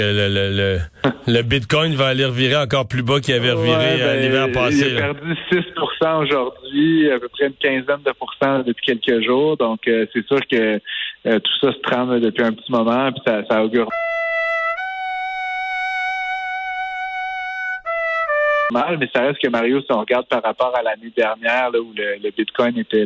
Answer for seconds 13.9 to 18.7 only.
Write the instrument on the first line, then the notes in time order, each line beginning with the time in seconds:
trumpet
13.90 E5
14.76 F#5
17.85 E5
18.27 D5